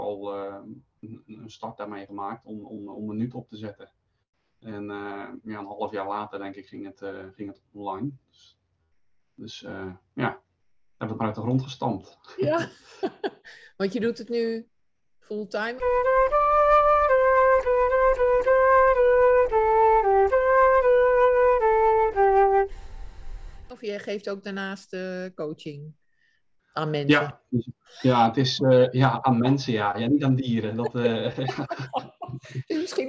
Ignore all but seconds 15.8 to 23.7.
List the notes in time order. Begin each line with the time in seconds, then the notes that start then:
15.80 B4
16.03 C5
16.30 D5
17.08 C5
17.64 B4
17.89 C5
18.17 B4
18.45 C5
18.94 B4
19.50 A4
20.02 G4
20.30 C5
20.81 B4
21.59 A4
22.15 G4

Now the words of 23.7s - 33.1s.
of je geeft ook daarnaast coaching aan mensen? Ja, dus, ja het is ja, aan mensen, ja. ja. Niet aan dieren. Dat, Misschien